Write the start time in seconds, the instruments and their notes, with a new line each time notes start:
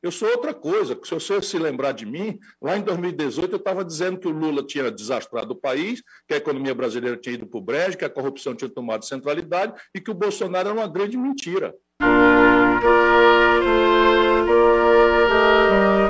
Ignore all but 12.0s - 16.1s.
12.00 bassoon A#2, clarinet D4, oboe F4, flute A#4
12.81 bassoon A#3, clarinet F4, oboe A#4, flute D5
13.60 bassoon A3, oboe C5, flute C5
14.46 bassoon A#3, oboe A#4, flute D5
15.27 bassoon A3, clarinet G4, flute D#5
15.68 bassoon G3